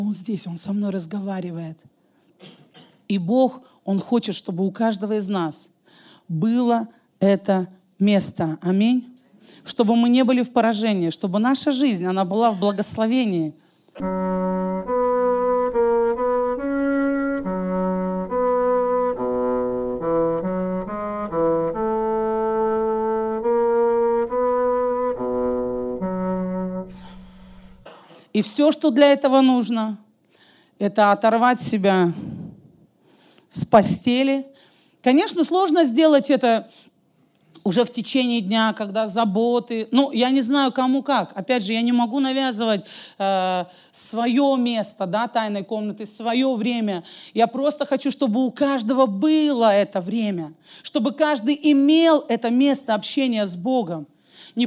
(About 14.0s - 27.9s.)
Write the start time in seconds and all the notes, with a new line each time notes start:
14.00 F#3
14.85 B3
15.72 A#3
16.15 B3
16.56 C#4
17.44 F#3
18.28 B3
19.15 B2
19.99 E3
20.41 F#3
20.86 G#3
21.29 E3
21.73 A3
23.41 A#3
24.28 B3
25.15 B2
25.99 F#3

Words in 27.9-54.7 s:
И все, что для этого нужно– это оторвать себя с постели. Конечно, сложно сделать это уже в течение дня, когда заботы. Ну, я не знаю, кому как. Опять же, я не могу навязывать э, свое место, да, тайной комнаты, свое время. Я просто хочу, чтобы у каждого было это время, чтобы каждый имел это место общения с Богом не